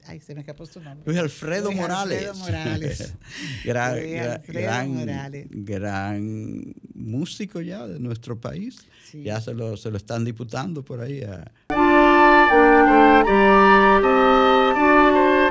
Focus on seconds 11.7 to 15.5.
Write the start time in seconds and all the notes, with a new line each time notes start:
11.70 D4 F4 D5 A5
12.49 A#3 D4 G5
12.86 A3 C5
13.22 G3 G4 D5 A#5
14.01 C4 D#5 A5
14.74 D4 F#4 D5
15.14 C5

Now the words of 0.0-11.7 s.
ay, se me escapó su nombre. Luis Alfredo Morales. Alfredo Morales. gran, gran, músico ya de nuestro país. Ya se lo, se lo están diputando por ahí a,